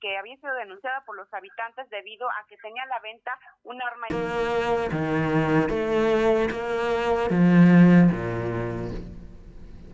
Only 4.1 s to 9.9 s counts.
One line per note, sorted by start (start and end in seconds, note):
4.10 4.90 A#3
4.91 5.69 D#3
5.69 6.49 A3
6.50 7.30 A#3
7.30 8.10 F3
8.11 8.91 A#2